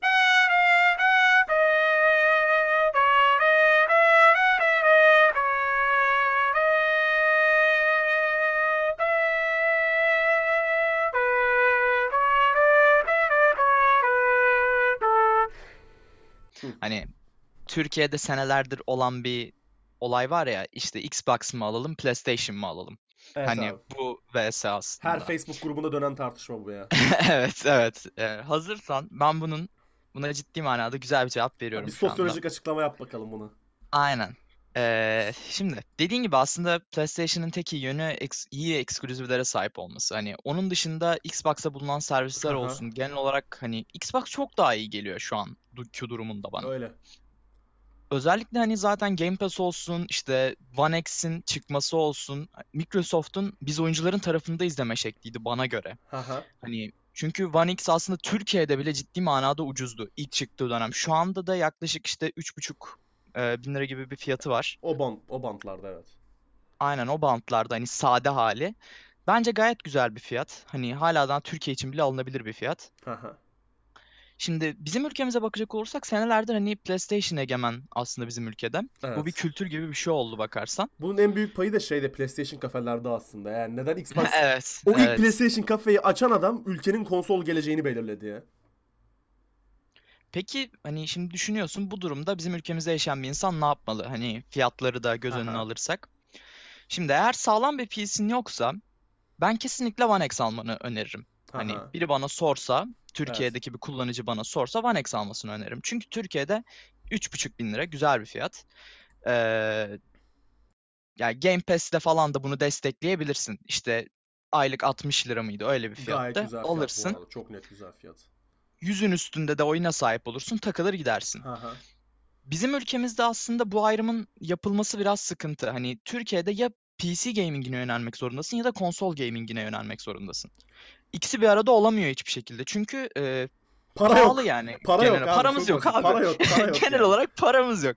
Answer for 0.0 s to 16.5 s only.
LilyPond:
\new Staff \with { instrumentName = "trumpet" } { \time 4/4 \tempo 4 = 124 fis''4 f''4 fis''4 dis''4~ | dis''2 cis''4 dis''4 | e''4 fis''8 e''8 dis''4 cis''4~ | cis''4. dis''2~ dis''8~ |
dis''2~ dis''8 e''4.~ | e''2. b'4~ | b'4 cis''4 d''4 e''8 d''8 | cis''4 b'2 a'4 | }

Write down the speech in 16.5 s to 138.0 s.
Hı. Hani Türkiye'de senelerdir olan bir olay var ya işte Xbox mı alalım PlayStation mı alalım? Evet hani abi. bu vs aslında. Her Facebook grubunda dönen tartışma bu ya. evet evet. Ee, hazırsan ben bunun buna ciddi manada güzel bir cevap veriyorum bir anda. sosyolojik açıklama yap bakalım bunu. Aynen. Ee, şimdi dediğin gibi aslında PlayStation'ın tek iyi yönü ex- iyi ekskluzivlere sahip olması. Hani onun dışında Xbox'ta bulunan servisler Aha. olsun. Genel olarak hani Xbox çok daha iyi geliyor şu an Q durumunda bana. Öyle. Özellikle hani zaten Game Pass olsun, işte One X'in çıkması olsun, Microsoft'un biz oyuncuların tarafında izleme şekliydi bana göre. Haha. Hani çünkü One X aslında Türkiye'de bile ciddi manada ucuzdu ilk çıktığı dönem. Şu anda da yaklaşık işte 3,5 e, bin lira gibi bir fiyatı var. O band, o bantlarda evet. Aynen o bantlarda hani sade hali. Bence gayet güzel bir fiyat. Hani hala daha Türkiye için bile alınabilir bir fiyat. Şimdi bizim ülkemize bakacak olursak senelerdir hani PlayStation egemen aslında bizim ülkede. Evet. Bu bir kültür gibi bir şey oldu bakarsan. Bunun en büyük payı da şeyde PlayStation kafelerde aslında. Yani neden Xbox evet. O ilk evet. PlayStation kafeyi açan adam ülkenin konsol geleceğini belirledi ya. Peki hani şimdi düşünüyorsun bu durumda bizim ülkemizde yaşayan bir insan ne yapmalı? Hani fiyatları da göz önüne Aha. alırsak. Şimdi eğer sağlam bir PC'nin yoksa ben kesinlikle One X almanı öneririm. Hani Aha. biri bana sorsa, Türkiye'deki bir kullanıcı bana sorsa One X almasını öneririm. Çünkü Türkiye'de 3,5 bin lira güzel bir fiyat. Ee, yani Game Pass'te falan da bunu destekleyebilirsin. İşte aylık 60 lira mıydı öyle bir Gayet fiyatta. güzel fiyat Alırsın. arada. Çok net güzel fiyat. Yüzün üstünde de oyuna sahip olursun. Takılır gidersin. Haha. Bizim ülkemizde aslında bu ayrımın yapılması biraz sıkıntı. Hani Türkiye'de ya PC gaming'ine yönelmek zorundasın ya da konsol gaming'ine yönelmek zorundasın. İkisi bir arada olamıyor hiçbir şekilde. Çünkü e, Para pahalı yok. yani. Para genel- yok abi. Paramız yok abi. Para yok. Para yok Genel yani. olarak paramız yok.